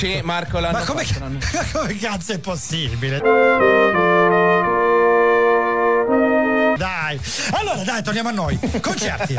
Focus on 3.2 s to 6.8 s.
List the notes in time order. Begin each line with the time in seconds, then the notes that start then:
3.20 A3 C4 C5 F5
3.58 G3 A#4 D#5
3.92 F3 F4 A4 D5
4.30 D#5
4.62 A#3 A#4 D5
6.06 C4 D#4 D#5
6.42 A4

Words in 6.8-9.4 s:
Dai. Allora, dai, torniamo a noi. Concerti.